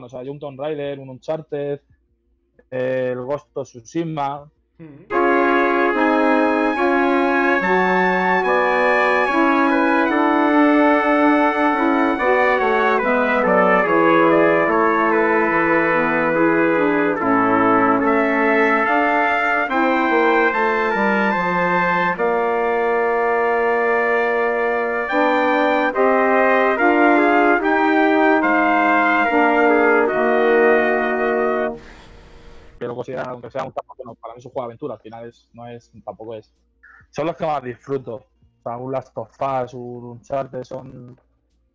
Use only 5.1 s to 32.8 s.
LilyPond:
<<
  \new Staff \with { instrumentName = "trumpet" } { \time 4/4 \tempo 4 = 72 cis''4 gis''2 a''4 | gis''2 fis''2~ | fis''4. e''8 d''8 cis''8 d''8 cis''8 | b'2~ b'8 a'4 e''8~ |
e''8 f''4 g''4 a''4.~ | a''8 f''2.~ f''8 | g''4 dis''4 f''4 g''4 | f''2 dis''2 | }
  \new Staff \with { instrumentName = "trumpet" } { \time 4/4 gis'2 cis''2 | d''4 cis''8 b'8 a'2~ | a'8 d''8 cis''8 b'8 a'8 gis'4 a'8~ | a'4. gis'4 e'4 a'8~ |
a'4. c''4. ais'8 c''8~ | c''8 d''2.~ d''8~ | d''4 c''4 ais'8 gis'8 g'4 | c''4 ais'8 gis'8 fis'2 | }
  \new Staff \with { instrumentName = "saxophone" } { \time 4/4 f'4 dis'4 f'4 fis'4~ | fis'4 e'4. d'4. | e'8 fis'4 b4 e'4.~ | e'4 b8 e'8 d'8 cis'4.~ |
cis'8 d'4 e'4 f'4.~ | f'1 | d'4 g'4 f'4 dis'4~ | dis'4 d'4 ais2 | }
  \new Staff \with { instrumentName = "bassoon" } { \time 4/4 cis'4 c'4 cis'4 fis4 | b4 cis'4 d'2 | cis'8 b8 a8 gis8 fis8 e4 a8~ | a8 e2 a,4 a8~ |
a8 d'4 c'8 ais8 a8 g8 f8~ | f8 ais2.~ ais8 | b4 c'4 d'4 dis'4 | gis4 ais4 dis2 | }
>>